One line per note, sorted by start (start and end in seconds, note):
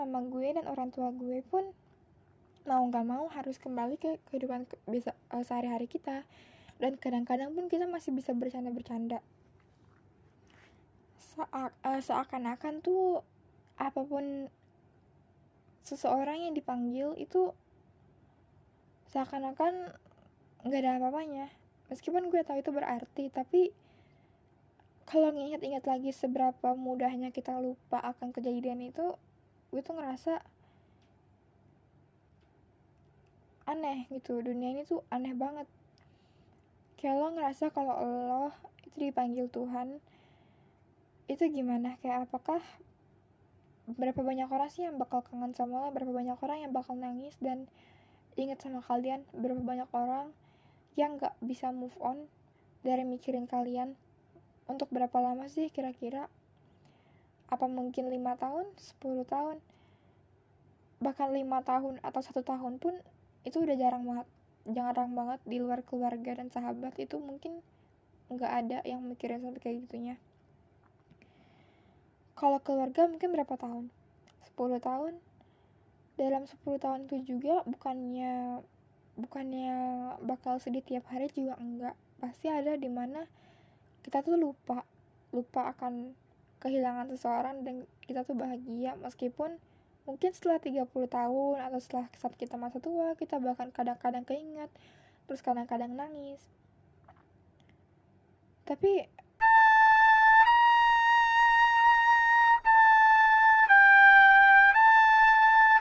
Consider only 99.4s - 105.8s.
99.40 100.45 A5
100.45 102.59 A#5
102.64 103.68 A5
103.68 104.74 G5
104.74 105.80 A5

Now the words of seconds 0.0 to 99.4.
mama gue dan orang tua gue pun mau nggak mau harus kembali ke kehidupan biasa uh, sehari-hari kita. Dan kadang-kadang pun kita masih bisa bercanda-bercanda. Seak, uh, seakan-akan tuh apa pun seseorang yang dipanggil itu seakan-akan nggak ada apa-apanya meskipun gue tahu itu berarti tapi kalau nginget-inget lagi seberapa mudahnya kita lupa akan kejadian itu gue tuh ngerasa aneh gitu. Dunia ini tuh aneh banget. Kayak lo ngerasa kalau lo itu dipanggil Tuhan itu gimana? Kayak apakah berapa banyak orang sih yang bakal kangen sama lo? Berapa banyak orang yang bakal nangis dan inget sama kalian? Berapa banyak orang yang gak bisa move on dari mikirin kalian. Untuk berapa lama sih kira-kira? Apa mungkin lima tahun 10 tahun? Bahkan lima tahun atau satu tahun pun itu udah jarang banget jarang banget di luar keluarga dan sahabat. Itu mungkin nggak ada yang mikirin sampai kayak gitunya. Kalau keluarga mungkin berapa tahun? 10 tahun. Dalam 10 tahun itu juga bukannya bukannya bakal sedih tiap hari juga enggak. Pasti ada di mana kita tuh lupa lupa akan kehilangan seseorang dan kita tuh bahagia. Meskipun mungkin setelah 30 tahun atau setelah saat kita masa tua kita bahkan kadang-kadang keinget terus kadang-kadang nangis. Tapi